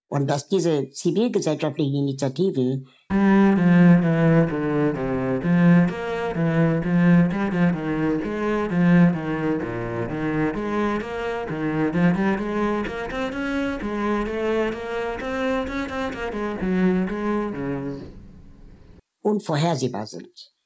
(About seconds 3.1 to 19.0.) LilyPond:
\new Staff \with { instrumentName = "cello" } { \time 4/4 \tempo 4 = 129 g4 f4 e4 d4 | c4 f4 ais4 e4 | f4 g8 f8 dis4 gis4 | f4 dis4 ais,4 dis4 |
gis4 ais4 dis4 f8 g8 | gis4 ais8 c'8 cis'4 gis4 | a4 ais4 c'4 cis'8 c'8 | ais8 gis8 fis4 gis4 cis4 | }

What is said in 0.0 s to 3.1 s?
Und dass diese zivilgesellschaftlichen Initiativen